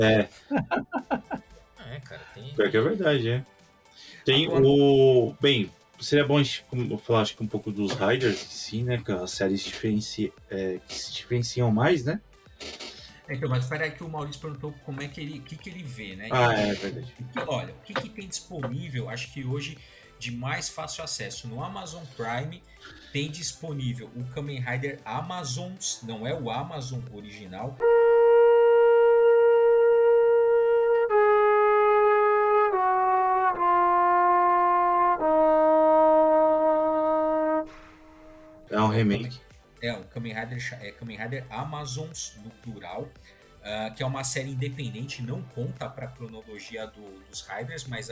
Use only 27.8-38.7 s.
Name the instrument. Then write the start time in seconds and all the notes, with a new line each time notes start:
trombone
27.80 A#4
31.09 G#4
32.72 F#4
33.55 F4
35.19 D#4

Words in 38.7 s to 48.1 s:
É um remake. É, o Kamen Rider, é Kamen Rider Amazons no plural. Uh, que é uma série independente, não conta para a cronologia do, dos Riders, mas